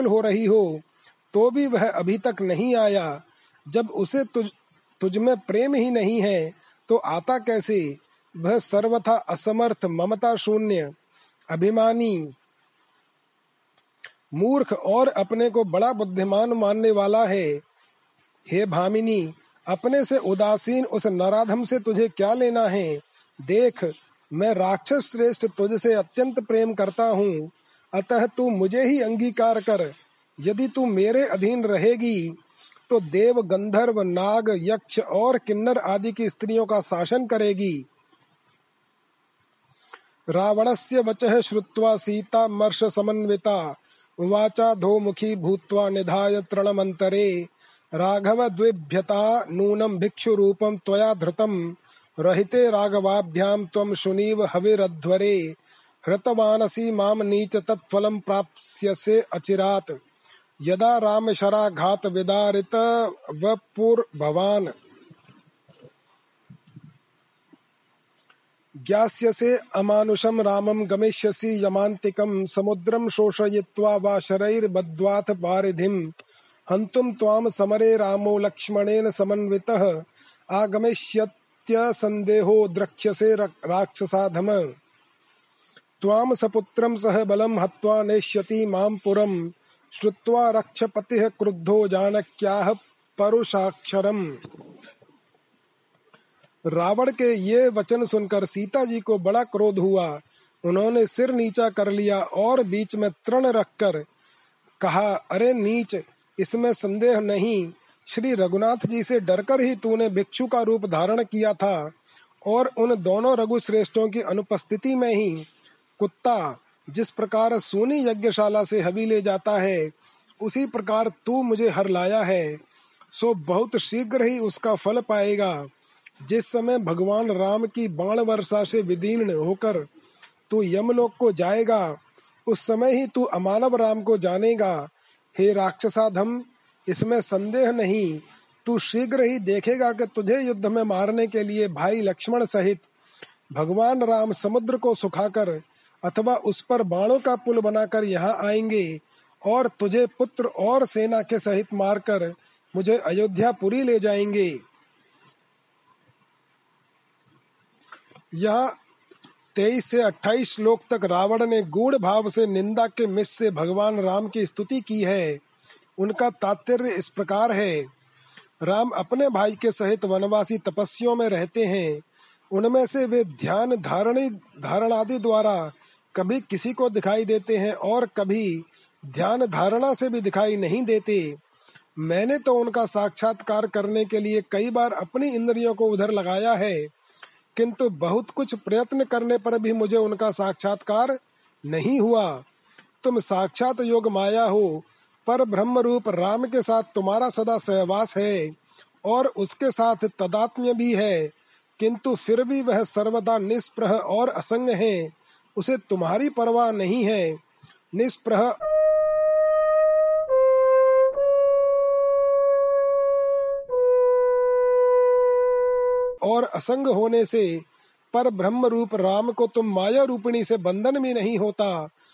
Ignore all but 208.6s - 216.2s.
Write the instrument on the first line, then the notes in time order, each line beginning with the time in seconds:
horn
208.60 D#5
210.28 C5
211.13 C#5
213.69 B4